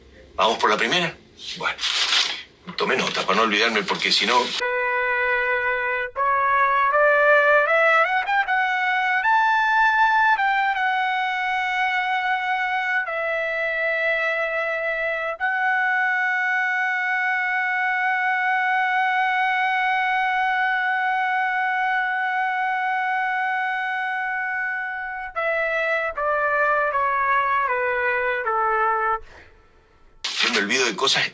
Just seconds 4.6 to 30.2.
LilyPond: \new Staff \with { instrumentName = "trumpet" } { \time 4/4 \tempo 4 = 78 b'2 cis''4 d''4 | e''8 fis''16 g''16 fis''4 a''4. g''8 | fis''2. e''4~ | e''2 fis''2~ |
fis''1~ | fis''1~ | fis''2. e''4 | d''4 cis''4 b'4 a'4 | }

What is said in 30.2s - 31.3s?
yo me olvido de cosas.